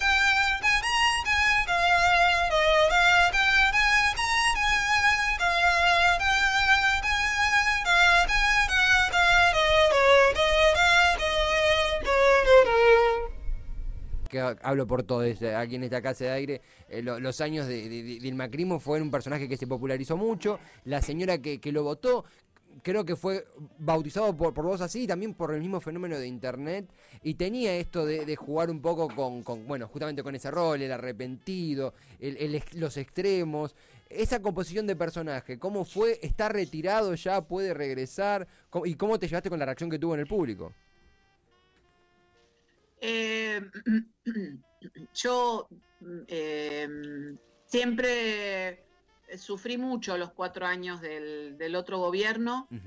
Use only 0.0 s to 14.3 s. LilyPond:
\new Staff \with { instrumentName = "violin" } { \time 4/4 \tempo 4 = 145 g''4. gis''8 ais''4 gis''4 | f''2 dis''4 f''4 | g''4 gis''4 ais''4 gis''4~ | gis''4 f''2 g''4~ |
g''4 gis''2 f''4 | gis''4 fis''4 f''4 dis''4 | cis''4 dis''4 f''4 dis''4~ | dis''4 cis''4 c''8 ais'4. | }